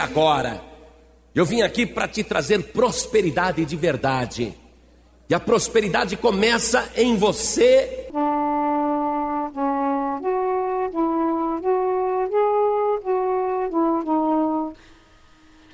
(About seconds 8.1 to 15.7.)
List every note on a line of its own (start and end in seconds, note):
8.10 9.50 D4
9.51 10.20 C#4
10.20 10.89 F#4
10.90 11.59 E4
11.60 12.29 F#4
12.29 12.98 G#4
13.01 13.69 F#4
13.69 14.03 E4
14.03 14.73 D#4